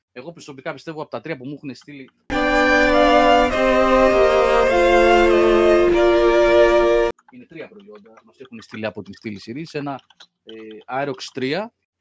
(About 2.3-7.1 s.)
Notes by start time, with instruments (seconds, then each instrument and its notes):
2.30 cello B3, viola D4, violin D5 G5
2.93 violin F5
3.50 cello C4, viola G4, violin C5 D#5
4.10 cello A#3
4.67 cello A3, viola F4, violin F5
5.29 violin D#5
5.92 cello A#3, violin A#4 D5